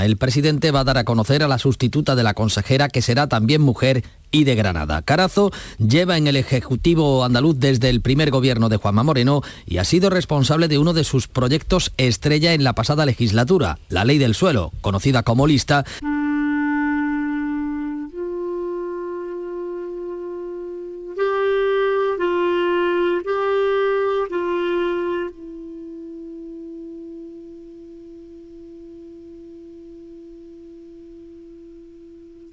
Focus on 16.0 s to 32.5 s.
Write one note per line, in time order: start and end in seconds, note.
16.02 18.09 D4
18.09 21.17 F4
21.17 22.18 G4
22.18 23.21 F4
23.24 24.28 G4
24.29 25.30 F4
25.30 32.52 E4